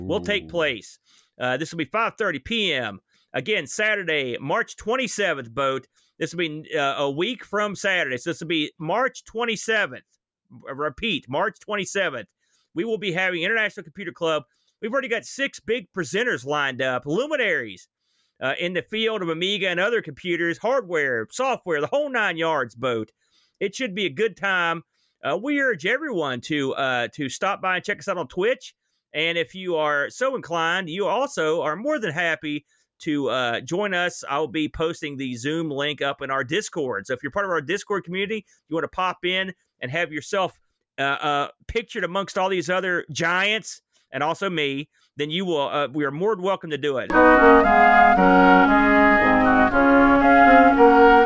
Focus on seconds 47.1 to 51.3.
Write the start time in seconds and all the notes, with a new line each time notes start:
47.10 B3 D#4 F#4 D#5
47.36 A#3 C#4
47.63 G#3 B3 G#4 F5
48.15 F#3 C#4 A#4 F#5
48.66 G#3 G#4 D#5
49.20 G#2 C4
49.44 F#4
49.69 C#3 C#4 F4 C#5
50.19 C#4 G#4 F5
50.45 C4
50.75 A#3 A#4 F#5